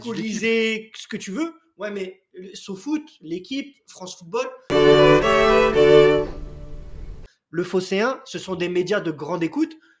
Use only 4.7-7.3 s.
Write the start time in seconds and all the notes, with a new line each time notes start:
4.70 D3 F#4 A4 D5
4.98 B4
5.21 A3 G4 C#5 E5
5.48 B4
5.73 D3 F#4 A4 D5